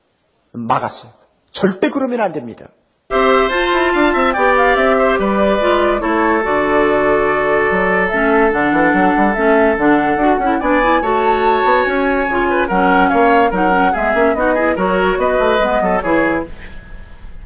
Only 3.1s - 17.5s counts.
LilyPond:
<<
  \new Staff \with { instrumentName = "flute" } { \time 4/4 \tempo 4 = 144 e''4 a''2 g''8 f''8 | e''4 d''2 cis''4 | d''1 | e''4 fis''2 e''4 |
fis''2 gis''4 a''4~ | a''4 gis''2 fis''4 | f''4 fis''4 e''4 dis''4 | cis''4 dis''2 cis''4 | }
  \new Staff \with { instrumentName = "oboe" } { \time 4/4 c''2 f''8 e''8 d''4~ | d''8 c''8 b'2 a'4~ | a'1~ | a'1~ |
a'2 d''4 cis''4~ | cis''2~ cis''8 b'8 ais'4 | cis''4 ais'4 gis'4 fis'8 gis'8 | ais'4 b'4. a'8 gis'4 | }
  \new Staff \with { instrumentName = "clarinet" } { \time 4/4 g'4 f'2 g'4~ | g'2 f'4 e'4 | fis'1 | cis'4 d'2 cis'4 |
d'4 fis'8 e'8 d'8 e'8 fis'4~ | fis'2 f'4 cis'4~ | cis'4 dis'8 cis'8 b8 cis'8 dis'8 e'8 | fis'2 b4 e'4 | }
  \new Staff \with { instrumentName = "bassoon" } { \time 4/4 c'4 f'8 e'8 d'8 c'8 b4 | c'4 g4 gis4 a4 | d2. fis4 | a4 d8 e8 fis8 g8 a4 |
d4 d'8 cis'8 b4 a4~ | a8 b8 cis'4 cis4 fis4 | ais4 fis4 gis8 ais8 b4 | fis4 b8 a8 gis8 fis8 e4 | }
>>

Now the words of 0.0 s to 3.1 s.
막았어요. 절대 그러면 안 됩니다.